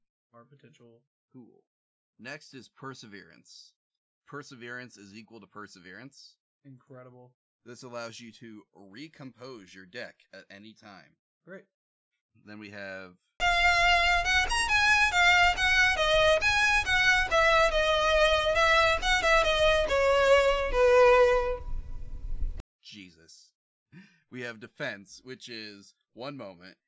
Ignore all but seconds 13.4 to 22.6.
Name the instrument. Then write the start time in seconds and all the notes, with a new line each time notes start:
violin
13.40 F5
14.24 F#5
14.49 A#5
14.68 G#5
15.11 F5
15.56 F#5
15.96 D#5
16.41 G#5
16.85 F#5
17.30 E5
17.70 D#5
18.54 E5
19.02 F#5
19.22 E5
19.43 D#5
19.88 C#5
20.71 B4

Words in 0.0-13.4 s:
Our potential. Cool. Next is perseverance. Perseverance is equal to perseverance. Incredible. This allows you to recompose your deck at any time. Great. Then we have